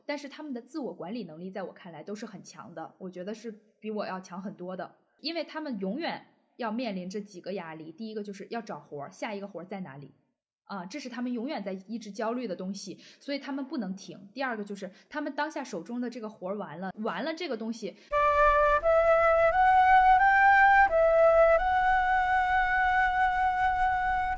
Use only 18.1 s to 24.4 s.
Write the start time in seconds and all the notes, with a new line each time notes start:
18.11 D5
18.82 E5
19.51 F#5
20.18 G5
20.89 E5
21.58 F#5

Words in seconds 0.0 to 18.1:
但是他们的自我管理能力在我看来都是很强的，我觉得是比我要强很多的，因为他们永远要面临这几个压力：第一个就是要找活儿，下一个活儿在哪里？啊，这是他们永远在一直焦虑的东西，所以他们不能停。第二个就是他们当下手中的这个活儿完了，完了这个东西，